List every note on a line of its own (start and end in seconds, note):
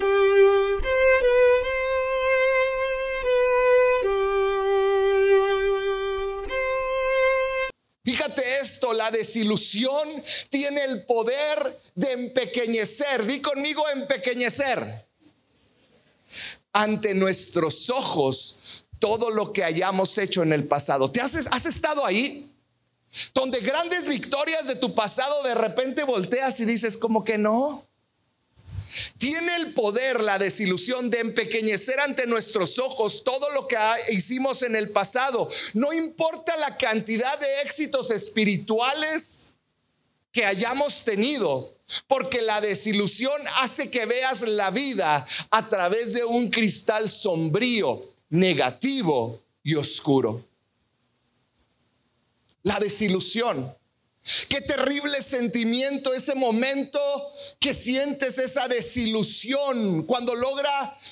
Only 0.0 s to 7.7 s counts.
0.00 0.79 G4
0.83 1.21 C5
1.21 1.62 B4
1.62 3.23 C5
3.23 4.02 B4
4.02 6.46 G4
6.49 7.70 C5